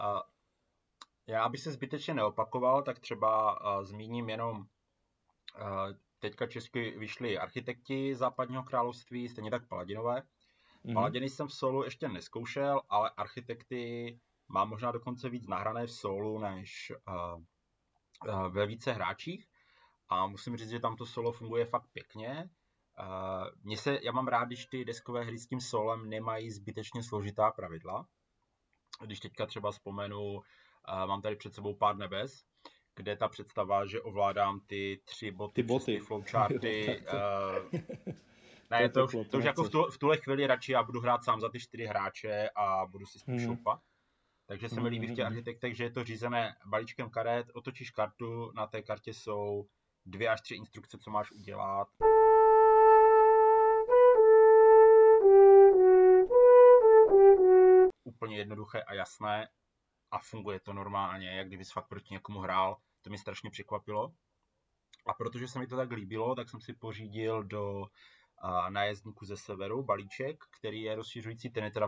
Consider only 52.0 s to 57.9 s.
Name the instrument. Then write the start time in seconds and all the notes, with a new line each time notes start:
horn
52.01 A4
53.88 B4
54.15 A4
55.21 G4
55.71 F#4
56.30 B4
56.81 A4
57.09 G4
57.36 F#4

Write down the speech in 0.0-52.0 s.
A já, aby se zbytečně neopakoval, tak třeba uh, zmíním jenom uh, teďka česky vyšli architekti západního království, stejně tak Paladinové. Mm-hmm. Paladiny jsem v solu ještě neskoušel, ale architekty mám možná dokonce víc nahrané v solu než uh, uh, ve více hráčích. A musím říct, že tam to solo funguje fakt pěkně. Uh, mně se, já mám rád, když ty deskové hry s tím solem nemají zbytečně složitá pravidla. Když teďka třeba vzpomenu, uh, mám tady před sebou pár nebes, kde ta představa, že ovládám ty tři boty, ty boty. ty flowcharty. uh, ne, to, to, to už jako v, tu, v tuhle chvíli radši já budu hrát sám za ty čtyři hráče a budu si spíš hmm. Takže se mi líbí v těch mhm. architektech, že je to řízené balíčkem karet, otočíš kartu, na té kartě jsou dvě až tři instrukce, co máš udělat,